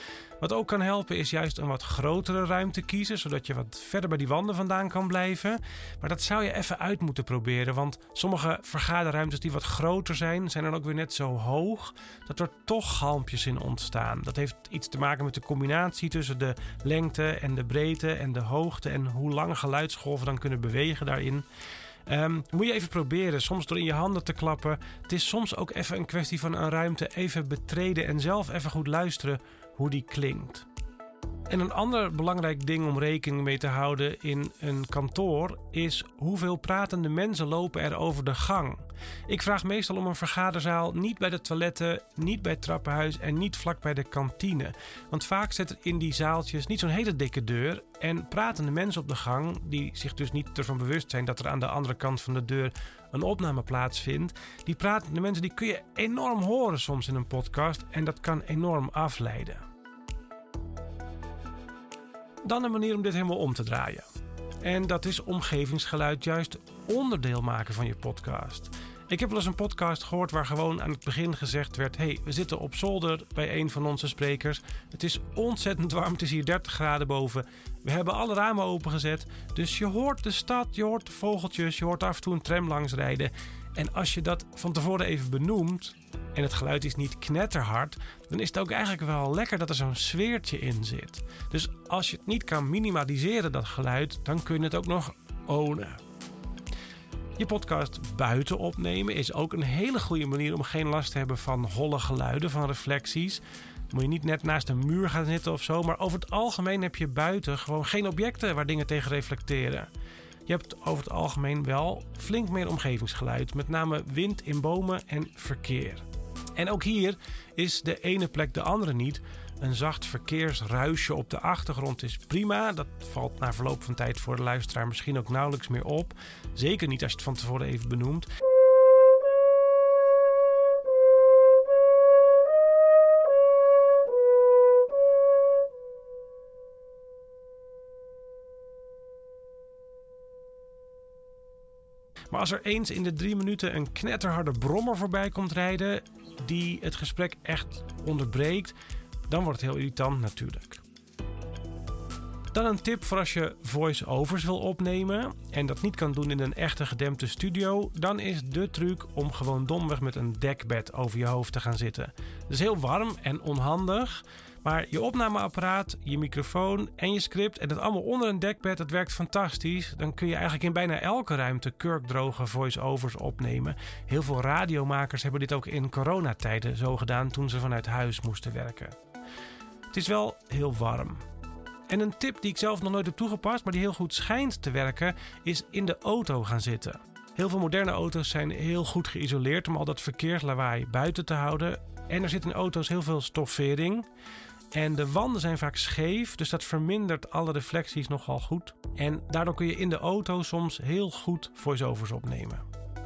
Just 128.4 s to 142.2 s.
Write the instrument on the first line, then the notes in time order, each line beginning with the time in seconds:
horn
128.40 C5
129.21 C#5
130.84 C5
131.65 C#5
132.45 D#5
133.25 C#5
134.07 B4
134.89 C#5
135.70 B4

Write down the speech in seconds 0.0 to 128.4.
Wat ook kan helpen is juist een wat grotere ruimte kiezen, zodat je wat verder bij die wanden vandaan kan blijven. Maar dat zou je even uit moeten proberen, want sommige vergaderruimtes die wat groter zijn, zijn dan ook weer net zo hoog dat er toch galmpjes in ontstaan. Dat heeft iets te maken met de combinatie tussen de lengte en de breedte en de hoogte en hoe lang geluidsgolven dan kunnen bewegen daarin. Um, moet je even proberen, soms door in je handen te klappen. Het is soms ook even een kwestie van een ruimte even betreden en zelf even goed luisteren hoe die klinkt. En een ander belangrijk ding om rekening mee te houden in een kantoor is hoeveel pratende mensen lopen er over de gang. Ik vraag meestal om een vergaderzaal niet bij de toiletten, niet bij het trappenhuis en niet vlak bij de kantine. Want vaak zit er in die zaaltjes niet zo'n hele dikke deur en pratende mensen op de gang, die zich dus niet ervan bewust zijn dat er aan de andere kant van de deur een opname plaatsvindt, die pratende mensen die kun je enorm horen soms in een podcast en dat kan enorm afleiden. Dan een manier om dit helemaal om te draaien. En dat is omgevingsgeluid juist onderdeel maken van je podcast. Ik heb wel eens een podcast gehoord waar gewoon aan het begin gezegd werd: hey, we zitten op zolder bij een van onze sprekers. Het is ontzettend warm, het is hier 30 graden boven. We hebben alle ramen opengezet. Dus je hoort de stad, je hoort de vogeltjes, je hoort af en toe een tram langs rijden. En als je dat van tevoren even benoemt en het geluid is niet knetterhard, dan is het ook eigenlijk wel lekker dat er zo'n sfeertje in zit. Dus als je het niet kan minimaliseren, dat geluid, dan kun je het ook nog ownen. Je podcast buiten opnemen is ook een hele goede manier om geen last te hebben van holle geluiden, van reflecties. Moet je niet net naast een muur gaan zitten of zo, maar over het algemeen heb je buiten gewoon geen objecten waar dingen tegen reflecteren. Je hebt over het algemeen wel flink meer omgevingsgeluid, met name wind in bomen en verkeer. En ook hier is de ene plek de andere niet. Een zacht verkeersruisje op de achtergrond is prima. Dat valt na verloop van tijd voor de luisteraar misschien ook nauwelijks meer op. Zeker niet als je het van tevoren even benoemt.